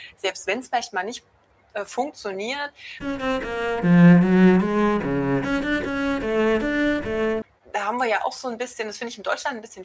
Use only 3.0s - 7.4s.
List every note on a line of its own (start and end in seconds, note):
3.00 3.20 C#4
3.20 3.40 C4
3.43 3.83 A#3
3.83 4.22 F3
4.22 4.60 F#3
4.60 5.00 G#3
5.03 5.43 C#3
5.43 5.62 C#4
5.62 5.82 D4
5.84 6.21 C#4
6.21 6.60 A3
6.60 7.01 D4
7.04 7.42 A3